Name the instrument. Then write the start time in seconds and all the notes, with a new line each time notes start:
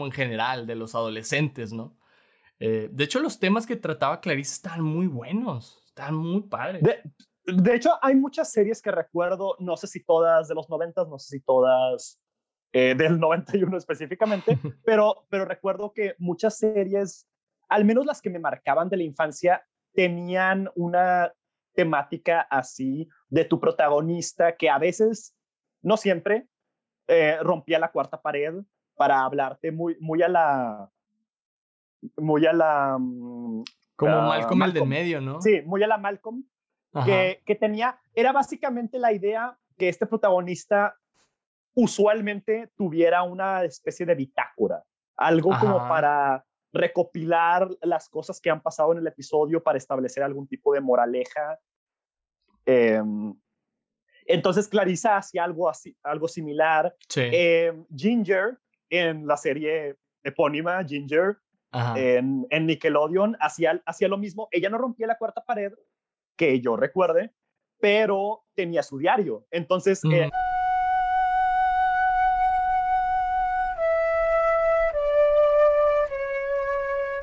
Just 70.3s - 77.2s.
flute
70.30 F#5
73.76 E5
74.92 D5
76.08 C#5